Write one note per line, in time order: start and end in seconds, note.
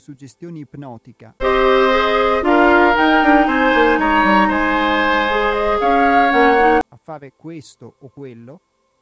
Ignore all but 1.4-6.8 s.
1.40 2.42 C4
1.40 1.90 G4
1.40 2.43 C5
1.40 2.44 D#5
1.90 2.41 G#4
2.41 2.94 D4
2.41 2.93 F4
2.41 3.47 A#4
2.41 2.96 F5
2.94 5.26 D#4
2.94 3.22 D#4
2.94 3.47 G5
3.22 3.46 D4
3.46 3.72 C4
3.46 3.99 C5
3.46 3.99 G#5
3.73 3.98 A#3
3.98 4.23 G#3
3.98 4.48 C#5
3.98 4.51 A#5
4.23 4.49 G3
4.48 5.78 G#3
4.48 5.77 C5
4.48 5.52 G#5
5.29 6.29 G#4
5.52 5.77 D#5
5.80 6.32 C#4
5.80 6.81 C#5
5.80 6.31 F5
6.29 6.81 A#3
6.29 6.55 C#4
6.29 6.81 F#5
6.59 6.81 D#4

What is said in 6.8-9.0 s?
a fare questo o quello,